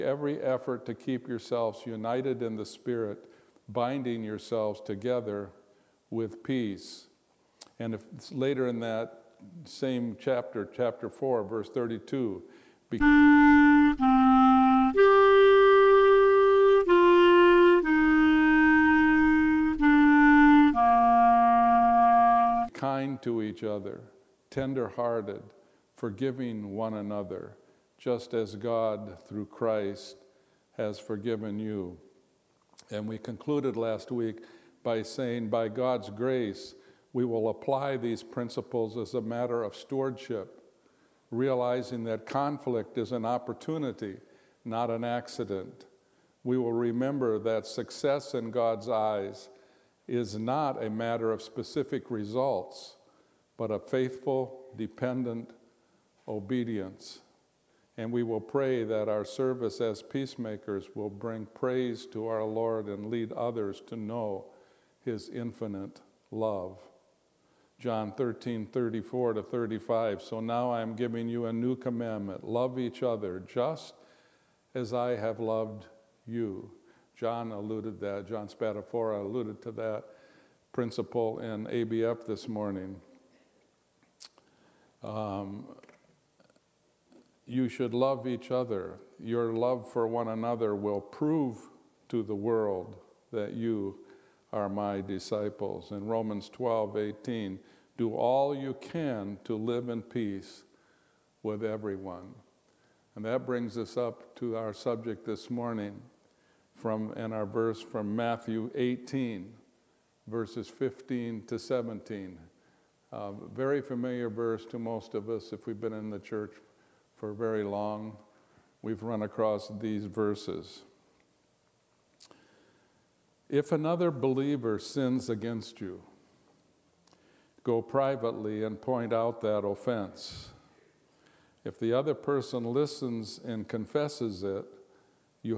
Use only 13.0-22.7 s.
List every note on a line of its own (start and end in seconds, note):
13.00 13.95 D4
13.99 14.94 C4
14.94 16.85 G4
16.85 17.82 F4
17.82 19.75 D#4
19.79 20.73 D4
20.73 22.66 A#3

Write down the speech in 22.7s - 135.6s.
kind to each other, tender hearted, forgiving one another, just as God, through Christ, has forgiven you. And we concluded last week by saying, by God's grace, we will apply these principles as a matter of stewardship, realizing that conflict is an opportunity, not an accident we will remember that success in God's eyes is not a matter of specific results, but a faithful, dependent obedience. And we will pray that our service as peacemakers will bring praise to our Lord and lead others to know his infinite love. John 13, 34 to 35. So now I am giving you a new commandment love each other just as I have loved you. John alluded that, John Spatafora alluded to that principle in ABF this morning. Um, you should love each other. Your love for one another will prove to the world that you are my disciples. In Romans 12, 18, do all you can to live in peace with everyone. And that brings us up to our subject this morning from in our verse from Matthew 18, verses 15 to 17. Uh, very familiar verse to most of us if we've been in the church for very long. We've run across these verses. If another believer sins against you, go privately and point out that offense. If the other person listens and confesses it, you